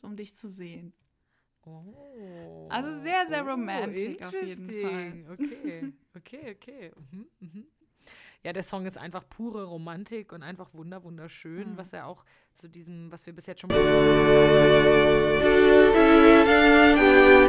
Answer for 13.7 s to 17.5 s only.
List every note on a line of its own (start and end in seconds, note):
13.70 15.40 D3
13.70 15.40 A3
13.70 15.43 F#4
13.70 15.92 D5
15.40 15.92 D4
15.40 15.92 F#4
15.40 16.99 A4
15.93 16.46 C#4
15.93 16.46 E4
15.93 16.45 E5
16.45 16.97 D4
16.45 17.49 D4
16.45 16.95 F5
16.95 17.49 B3
16.95 17.49 G4
16.95 17.47 G5